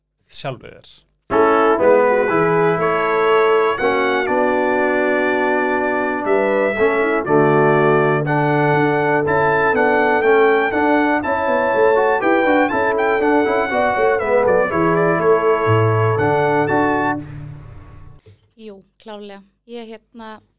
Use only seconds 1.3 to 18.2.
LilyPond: <<
  \new Staff \with { instrumentName = "trumpet" } { \time 4/4 \tempo 4 = 121 a'4 b'2 cis''4~ | cis''4 fis''4 d''2~ | d''2 e''2 | d''2 fis''2 |
a''4 fis''4 g''4 fis''4 | a''2 g''4 a''8 g''8 | fis''2 e''8 d''8 cis''8 d''8 | cis''2 fis''4 a''4 | }
  \new Staff \with { instrumentName = "horn" } { \time 4/4 e'4. fis'8 gis'4 a'4~ | a'4 fis'2.~ | fis'2 b'4 a'8 e'8 | fis'2 a'2~ |
a'1 | cis''2 b'4 a'4~ | a'4 d''8 cis''8 b'8 a'8 gis'4 | a'1 | }
  \new Staff \with { instrumentName = "trombone" } { \time 4/4 cis'4 b4 e'2~ | e'4 cis'4 d'2~ | d'2. cis'4 | a2 d'2 |
e'4 d'4 cis'4 d'4 | e'4. fis'8 g'8 fis'8 e'4 | d'8 e'8 fis'4 b4 e'4~ | e'2 d'4 fis'4 | }
  \new Staff \with { instrumentName = "tuba" } { \time 4/4 a4 gis4 e4 a4~ | a4 ais4 b2~ | b2 g4 a4 | d2. d'4 |
cis'4 b4 a4 d'4 | cis'8 b8 a4 e'8 d'8 cis'4 | d'8 cis'8 b8 a8 gis8 fis8 e4 | a4 a,4 d4 d'4 | }
>>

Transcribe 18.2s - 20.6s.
Jú, klárlega. Ég, hérna,